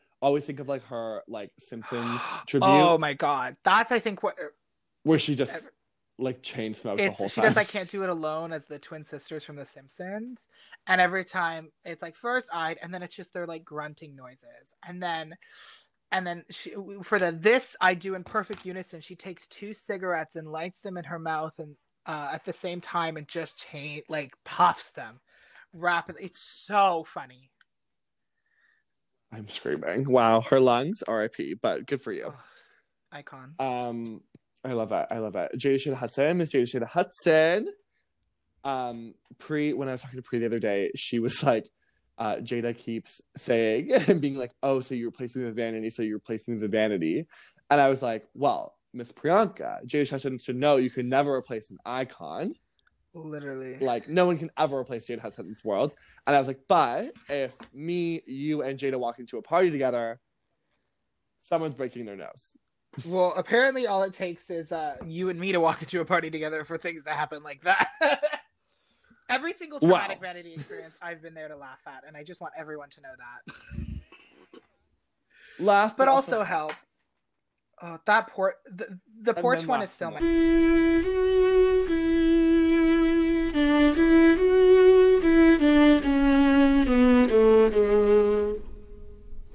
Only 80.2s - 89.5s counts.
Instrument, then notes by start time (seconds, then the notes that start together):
viola
80.20 E4
81.03 F#4
81.87 E4
83.53 D4
83.96 E4
84.37 F#4
85.22 E4
85.59 D4
86.03 C#4
86.86 B3
87.29 A3
87.72 G#3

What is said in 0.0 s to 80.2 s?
always think of like her like Simpsons tribute Oh my god, that's I think what where she just like chain the whole She time. She does. I can't do it alone as the twin sisters from The Simpsons, and every time it's like first eyed, and then it's just they're like grunting noises, and then. And then she, for the this I do in perfect unison, she takes two cigarettes and lights them in her mouth and uh, at the same time and just chain like puffs them rapidly. It's so funny. I'm screaming. Wow, her lungs, R.I.P. But good for you. Icon. Um, I love it. I love it. Jada Shada Hudson, Miss Jada Shada Hudson. Um, Pre, when I was talking to Pre the other day, she was like, uh, Jada keeps saying and being like, "Oh, so you're replacing the vanity, so you're replacing the vanity," and I was like, "Well, Miss Priyanka, Jada Hudson should know you can never replace an icon. Literally. Like, no one can ever replace Jada Hudson in this world." And I was like, "But if me, you, and Jada walk into a party together, someone's breaking their nose." Well, apparently, all it takes is uh, you and me to walk into a party together for things to happen like that. Every single Wow. vanity experience, I've been there to laugh at, and I just want everyone to know that. Laugh, But also help. Oh, that porch, the, the porch one is still more.